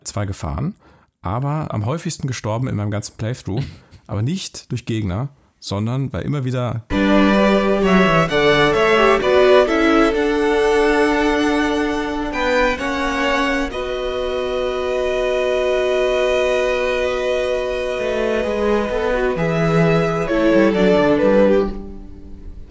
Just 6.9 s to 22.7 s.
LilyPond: <<
  \new Staff \with { instrumentName = "violin" } { \time 4/4 \tempo 4 = 130 d''2 e''4 fis''4 | e''4 d''4 e''4 fis''4~ | fis''2.~ fis''8. g''16~ | g''8. fis''2 dis''4~ dis''16~ |
dis''1~ | dis''1~ | dis''2. e''4~ | e''4 cis''4 d''4 b'4 | }
  \new Staff \with { instrumentName = "violin" } { \time 4/4 b'2 cis''4 d''4 | cis''4 b'4 a'2~ | a'2.~ a'8. b'16~ | b'8. cis''2 b'4~ b'16~ |
b'1~ | b'1~ | b'1~ | b'4 a'2~ a'8 g'8 | }
  \new Staff \with { instrumentName = "viola" } { \time 4/4 d'4 g'2 a'4~ | a'8 g'8 fis'4 e'4 d'4~ | d'1~ | d'8. cis'2 fis'4~ fis'16~ |
fis'1~ | fis'1~ | fis'4 gis'4 a'8 fis'8 gis'4~ | gis'4 e'4 d'2 | }
  \new Staff \with { instrumentName = "cello" } { \time 4/4 g2 fis8 e8 d4 | a4 b4 cis'4 d'4~ | d'2.~ d'8. b16~ | b8. ais2 b4~ b16~ |
b1~ | b1 | a4 gis4 b4 e4~ | e4 a8 g8 fis8 d8 g4 | }
>>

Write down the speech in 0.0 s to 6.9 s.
zwar gefahren, aber am häufigsten gestorben in meinem ganzen Playthrough. aber nicht durch Gegner, sondern weil immer wieder